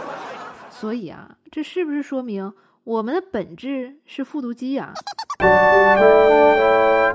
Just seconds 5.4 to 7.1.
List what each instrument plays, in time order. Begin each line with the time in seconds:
5.40 tuba F#3, trombone F#4, horn D5, trumpet A5
5.71 tuba G3
5.96 tuba A3, trombone E4, trumpet G5
6.27 trombone D4
6.54 trombone E4, horn C#5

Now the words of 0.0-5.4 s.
所以啊，这是不是说明我们的本质是复读机啊？